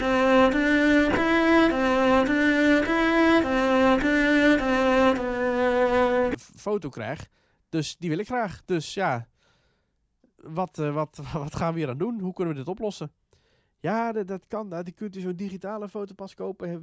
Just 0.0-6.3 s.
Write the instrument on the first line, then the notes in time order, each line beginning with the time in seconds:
cello
0.00 C4
0.52 D4
1.16 E4
1.70 C4
2.26 D4
2.86 E4
3.42 C4
4.01 D4
4.59 C4
5.16 B3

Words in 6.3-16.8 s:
foto krijg. Dus die wil ik graag. Dus ja, wat, eh, wat, wat gaan we hier aan doen? Hoe kunnen we dit oplossen? Ja, dat, dat kan. Nou, die kunt u zo'n digitale foto pas kopen.